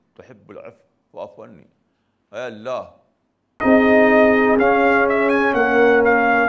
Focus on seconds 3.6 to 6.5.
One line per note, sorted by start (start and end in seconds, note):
3.60 4.57 C4
3.60 4.58 D#4
3.60 5.55 G#4
3.60 4.57 D#5
4.57 5.53 C#4
4.57 6.48 C#4
4.57 5.07 F5
5.09 5.29 E5
5.29 5.53 G#5
5.53 6.48 A#3
5.53 6.48 A#4
5.53 6.02 F#5
6.04 6.48 F5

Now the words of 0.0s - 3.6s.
تحب العف۔ فاف اے اللہ،